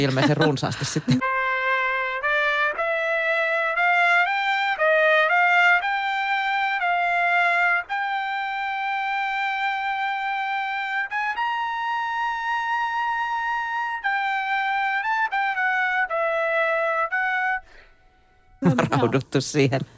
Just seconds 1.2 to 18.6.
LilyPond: \new Staff \with { instrumentName = "trumpet" } { \time 4/4 \tempo 4 = 117 c''2 d''4 e''4~ | e''4 f''4 g''4 dis''4 | f''4 g''2 f''4~ | f''4 g''2.~ |
g''2.~ g''16 gis''8 ais''16~ | ais''1~ | ais''4 g''2 a''8 g''8 | fis''4 e''2 fis''4 | }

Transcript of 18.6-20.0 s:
no, varauduttu siihen.